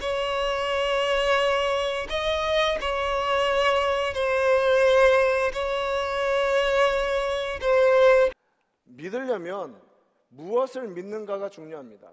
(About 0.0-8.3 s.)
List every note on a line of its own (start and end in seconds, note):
0.00 2.07 C#5
2.09 2.78 D#5
2.80 4.13 C#5
4.13 5.51 C5
5.53 7.60 C#5
7.61 8.29 C5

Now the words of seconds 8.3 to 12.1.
믿으려면 무엇을 믿는가가 중요합니다.